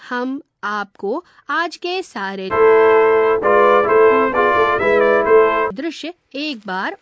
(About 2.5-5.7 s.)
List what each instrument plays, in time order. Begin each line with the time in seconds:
2.50 tuba A3, trombone E4, horn A4, trumpet C5
3.41 tuba G#3, trombone F4, horn B4, trumpet D5
3.83 tuba A3, trombone E4, horn A4, trumpet C5
4.10 tuba C4
4.31 tuba B3, trombone F4, horn G#4, trumpet D5
4.55 tuba A3, horn A4
4.79 tuba G#3, trombone E4, horn B4, trumpet E5
5.00 trumpet D5
5.25 tuba A3, horn A4, trumpet C5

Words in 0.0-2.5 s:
हम आपको आज के सारे